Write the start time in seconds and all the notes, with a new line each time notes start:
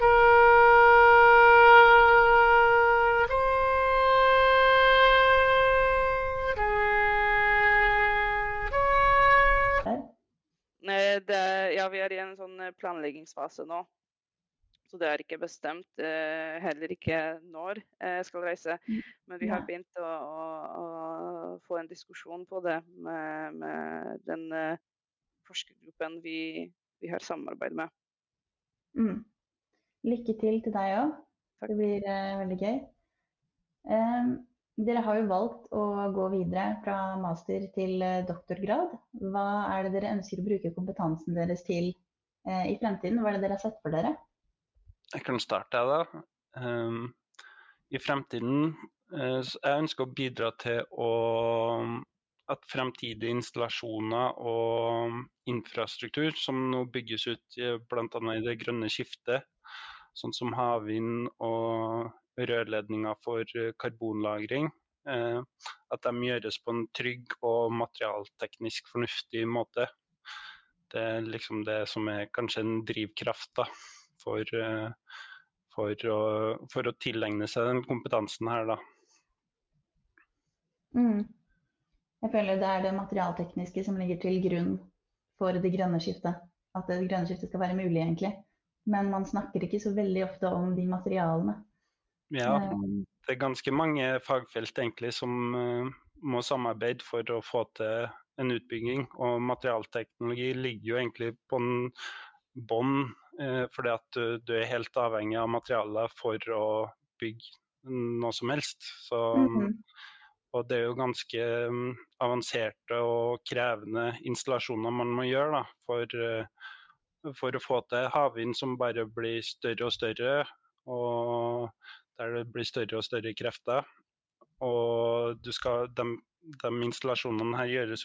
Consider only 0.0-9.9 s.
0.00 A#4
3.29 C5
6.57 G#4
8.71 C#5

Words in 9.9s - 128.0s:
der? Det, ja, vi er i en sånn eh, planleggingsfase nå. Så det er ikke bestemt. Heller ikke når jeg skal reise. Mm. Men vi har begynt å, å, å få en diskusjon på det med, med den forskergruppen vi, vi har samarbeid med. Mm. Lykke til til deg òg. Det blir uh, veldig gøy. Um, dere har jo valgt å gå videre fra master til uh, doktorgrad. Hva er det dere ønsker å bruke kompetansen deres til uh, i fremtiden? Hva er det dere har sett for dere? Jeg kan starte, jeg, da. Um, I fremtiden jeg ønsker å bidra til å at fremtidige installasjoner og infrastruktur som nå bygges ut bl.a. i det grønne skiftet, sånn som havvind og rørledninger for karbonlagring, eh, at de gjøres på en trygg og materialteknisk fornuftig måte. Det er liksom det som er kanskje en drivkraft da, for, eh, for, å, for å tilegne seg den kompetansen her. da. Mm. Jeg føler det er det materialtekniske som ligger til grunn for det grønne skiftet. At det grønne skiftet skal være mulig, egentlig. Men man snakker ikke så veldig ofte om de materialene. Ja, eh, det er ganske mange fagfelt egentlig som uh, må samarbeide for å få til en utbygging. Og materialteknologi ligger jo egentlig på en bånn, uh, fordi at du, du, er helt avhengig av materialer for å bygge noe som helst. Så mm -hmm. Og det er jo ganske um, avanserte og krevende installasjoner man må gjøre da, for, uh, for å få til havvind som bare blir større og større, og der det blir større og større krefter. Og skal, de, de, installasjonene her gjøres